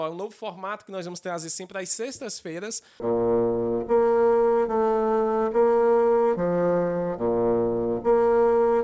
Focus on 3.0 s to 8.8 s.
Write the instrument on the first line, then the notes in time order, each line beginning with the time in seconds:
bassoon
3.00 A#2
3.87 A#3
4.67 A3
5.53 A#3
6.36 F3
7.17 A#2
8.03 A#3